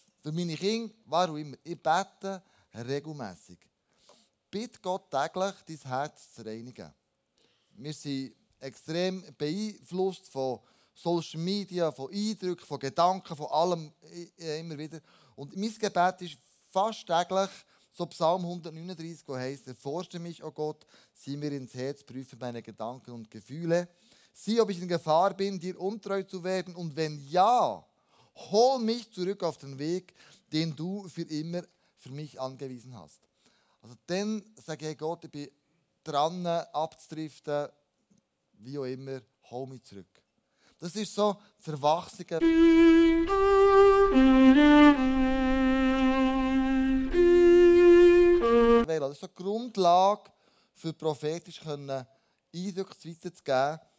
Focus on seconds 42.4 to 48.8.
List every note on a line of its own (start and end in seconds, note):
42.41 43.27 E4
43.27 44.12 G4
44.12 44.55 C4
44.55 44.95 D4
44.95 47.09 C4
47.13 48.41 F4
48.41 48.84 A#3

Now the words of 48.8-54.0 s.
Das ist so die Grundlage für prophetisch können Eindrücke weiterzugeben